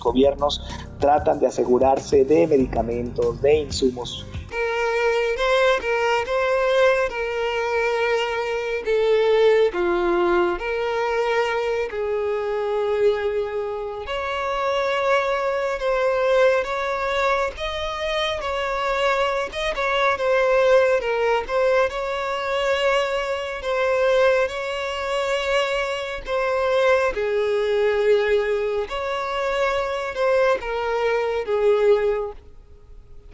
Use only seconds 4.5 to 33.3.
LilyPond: \new Staff \with { instrumentName = "violin" } { \time 4/4 \tempo 4 = 69 ais'4 c''8 ais'8 c''4 ais'4~ | ais'4 a'4 f'4 ais'4~ | ais'8 gis'2~ gis'8 cis''4~ | cis''4 c''4 cis''4 dis''4 |
cis''4~ cis''16 dis''16 cis''8 c''4 ais'8 c''8 | cis''2 c''4 cis''4~ | cis''4 c''4 gis'2 | cis''4. c''8 ais'4 gis'4 | }